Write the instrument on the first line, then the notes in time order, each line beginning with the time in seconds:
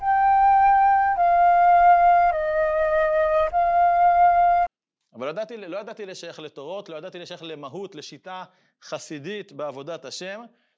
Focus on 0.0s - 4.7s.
flute
0.00 G5
1.16 F5
2.32 D#5
3.51 F5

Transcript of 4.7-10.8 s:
אבל לא ידעתי, לא ידעתי לשייך לתורות, לא ידעתי לשייך למהות, לשיטה חסידית בעבודת השם.